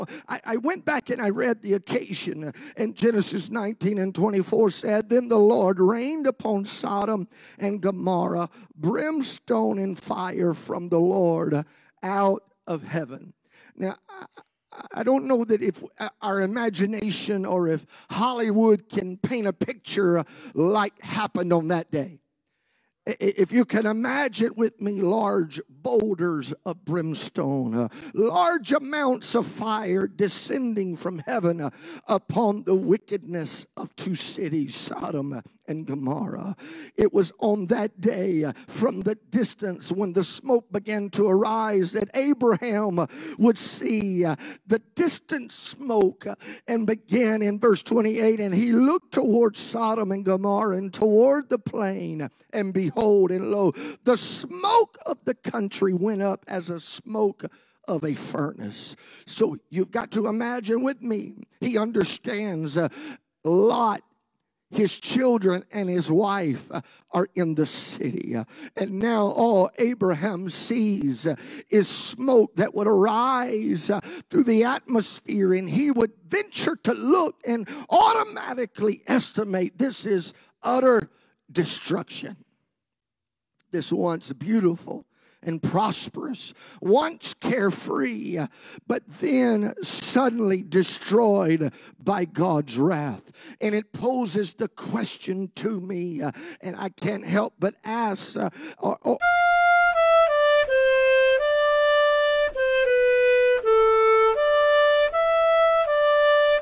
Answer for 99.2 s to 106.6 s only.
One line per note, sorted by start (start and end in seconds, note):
99.20 99.94 F5
99.94 100.28 E5
100.28 100.65 D5
100.67 101.39 C5
101.39 102.50 D5
102.55 102.85 C5
102.85 103.59 B4
103.63 104.35 A4
104.35 105.09 D5
105.12 105.86 E5
105.86 106.60 D5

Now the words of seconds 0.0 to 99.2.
I, I went back and I read the occasion. And Genesis 19 and 24 said, Then the Lord rained upon Sodom and Gomorrah brimstone and fire from the Lord Out of heaven. Now, I don't know that if uh, our imagination or if Hollywood can paint a picture uh, like happened on that day. if you can imagine with me large boulders of brimstone, uh, large amounts of fire descending from heaven uh, upon the wickedness of two cities, Sodom and Gomorrah. It was on that day uh, from the distance when the smoke began to arise that Abraham would see uh, the distant smoke uh, and began in verse 28 and he looked towards Sodom and Gomorrah and toward the plain and behold and lo the smoke of the country went up as a smoke of a furnace. So you've got to imagine with me, he understands uh, Lot his children and his wife uh, are in the city. Uh, and now all Abraham sees uh, is smoke that would arise through the atmosphere, and he would venture to look and automatically estimate this is utter destruction. This once beautiful and prosperous, once carefree, but then suddenly destroyed by God's wrath. And it poses the question to me, uh, and I can't help but ask uh, or, or,